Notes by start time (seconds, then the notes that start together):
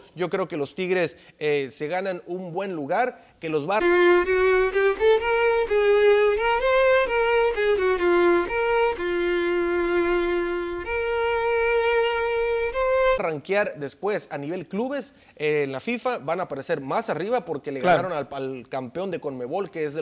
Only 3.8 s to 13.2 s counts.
3.80 F4
4.25 F#4
4.72 G4
4.99 A4
5.20 A#4
5.68 G#4
6.37 A#4
6.60 C5
7.06 A#4
7.55 G#4
7.77 F#4
7.98 F4
8.48 A#4
8.97 F4
10.84 A#4
12.72 C5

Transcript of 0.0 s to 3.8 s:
Yo creo que los Tigres eh, se ganan un buen lugar, que los va a